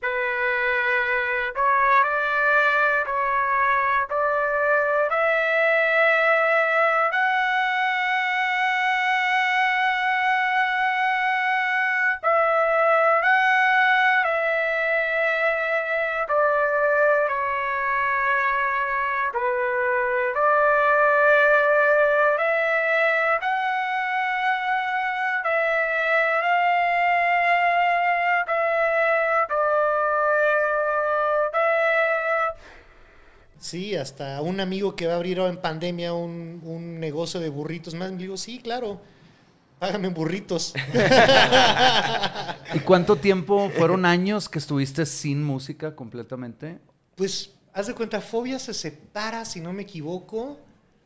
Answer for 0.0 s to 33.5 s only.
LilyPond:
\new Staff \with { instrumentName = "trumpet" } { \time 4/4 \tempo 4 = 59 b'4. cis''8 d''4 cis''4 | d''4 e''2 fis''4~ | fis''1 | e''4 fis''4 e''2 |
d''4 cis''2 b'4 | d''2 e''4 fis''4~ | fis''4 e''4 f''2 | e''4 d''2 e''4 | }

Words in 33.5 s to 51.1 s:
Sí, hasta un amigo que va a abrir ahora en pandemia un, un negocio de burritos más. Me digo, sí, claro, págame burritos. ¿Y cuánto tiempo fueron años que estuviste sin música completamente? Pues, haz de cuenta, Fobia se separa, si no me equivoco,